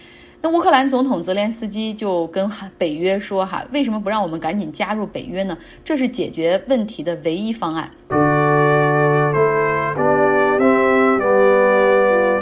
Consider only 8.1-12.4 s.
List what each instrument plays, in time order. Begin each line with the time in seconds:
8.10 tuba D3, trombone F#4, horn A4, trumpet D5
9.33 tuba A3, trombone E4, trumpet C5
9.95 tuba B3, trombone D4, horn G4, trumpet D5
10.58 tuba C4, trombone C4, trumpet E5
11.17 tuba G3, trombone B3, trumpet D5
12.09 horn F4